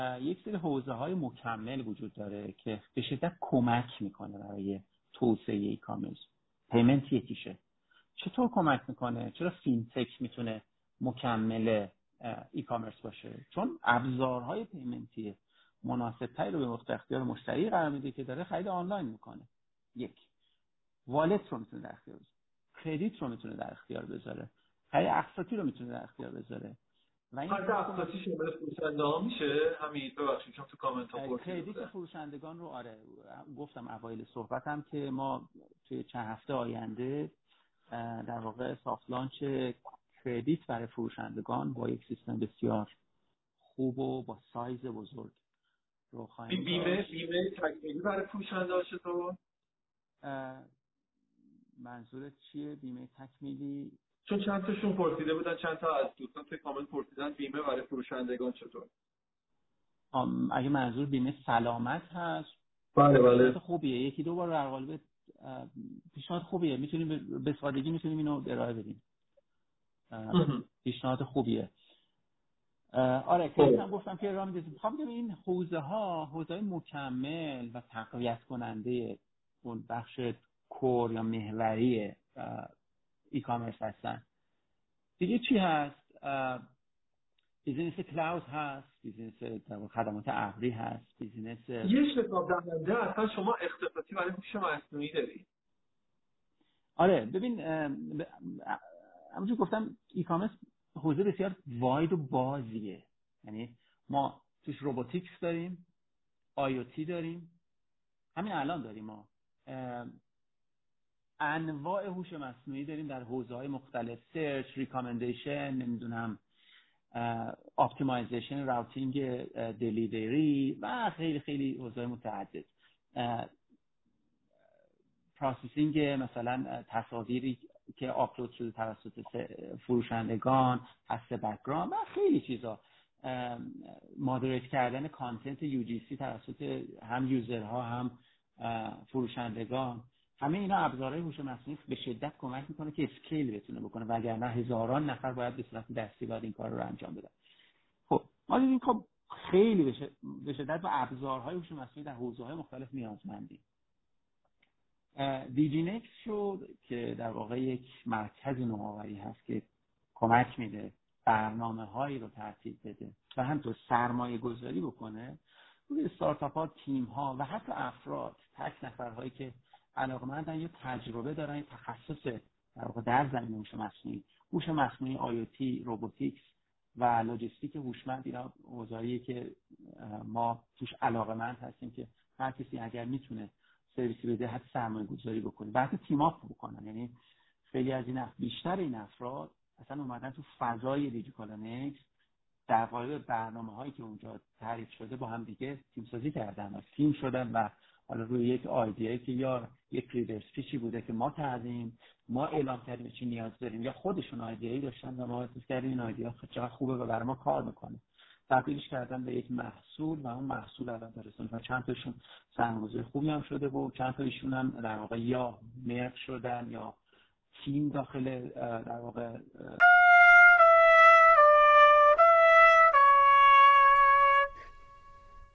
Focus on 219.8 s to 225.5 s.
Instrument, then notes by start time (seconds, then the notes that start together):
trumpet
219.80 F5
220.58 E5
221.36 D5
222.17 E5
222.92 C#5